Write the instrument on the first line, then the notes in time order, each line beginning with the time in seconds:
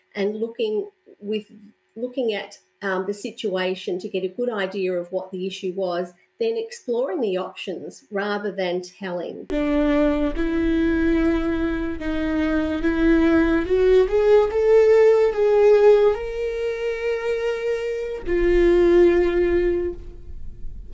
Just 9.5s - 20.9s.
viola
9.50 D4
10.36 E4
11.99 D#4
12.82 E4
13.66 F#4
14.08 G#4
14.50 A4
15.33 G#4
16.14 A#4
18.27 F4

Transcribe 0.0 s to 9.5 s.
and looking with looking at um, the situation to get a good idea of what the issue was, then exploring the options rather than telling.